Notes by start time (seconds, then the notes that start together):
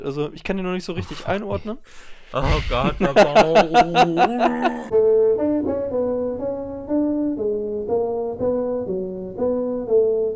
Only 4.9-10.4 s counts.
4.90 A3
5.38 D4
5.66 C#4
5.91 B3
6.38 C#4
6.88 D4
7.37 G#3
7.88 A#3
8.39 B3
8.86 F#3
9.37 B3
9.87 A3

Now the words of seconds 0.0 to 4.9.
Also ich kann den noch nicht so richtig fuck einordnen. Oh Gott,